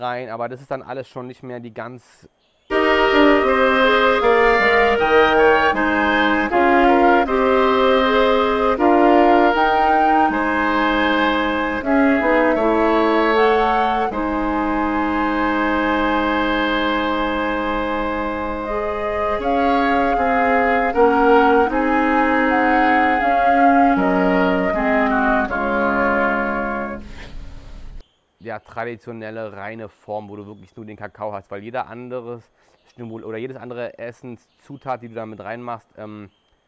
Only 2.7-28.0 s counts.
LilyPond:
<<
  \new Staff \with { instrumentName = "flute" } { \time 4/4 \tempo 4 = 79 dis''2 f''4 g''4 | gis''4 f''4 dis''2 | f''4 g''4 gis''2 | e''2 fis''4 gis''4~ |
gis''1~ | gis''4 dis''4 f''2 | fis''4 gis''4 fis''4 f''4 | dis''2 cis''2 | }
  \new Staff \with { instrumentName = "oboe" } { \time 4/4 ais'4 c''4 d''4 dis''8 cis''8 | c''4 gis'8 ais'8 c''2 | ais'2 c''2 | gis'4 cis''2 c''4~ |
c''1~ | c''2 cis''4 gis'4 | ais'4 gis'2. | ais'4 gis'8 fis'8 f'2 | }
  \new Staff \with { instrumentName = "clarinet" } { \time 4/4 g'4. gis'4 ais'4. | dis'4 f'4 g'4 gis'4 | f'4 dis'2. | cis'8 dis'8 e'4 a'4 dis'4~ |
dis'1~ | dis'4 gis'2. | cis'4 dis'2 cis'4~ | cis'4 c'4 gis2 | }
  \new Staff \with { instrumentName = "bassoon" } { \time 4/4 dis'8 d'8 c'4 ais8 gis8 dis4 | gis4 cis'4 c'2 | d'4 dis'4 gis2 | cis'8 b8 a2 gis4~ |
gis1~ | gis2 cis'4 c'4 | ais4 c'2 cis'4 | fis4 gis4 cis2 | }
>>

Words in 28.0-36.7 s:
ja, traditionelle, reine Form, wo du wirklich nur den Kakao hast, weil jeder anderes oder jedes andere Essenszutat, die du da mit reinmachst, ähm,